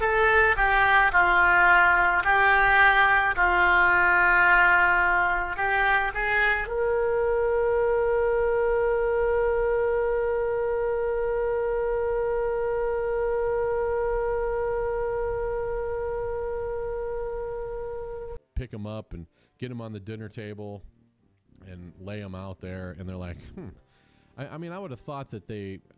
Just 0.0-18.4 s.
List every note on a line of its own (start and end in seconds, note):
0.00 0.56 A4
0.56 1.12 G4
1.12 2.23 F4
2.24 3.35 G4
3.35 5.56 F4
5.56 6.12 G4
6.14 6.67 G#4
6.67 18.34 A#4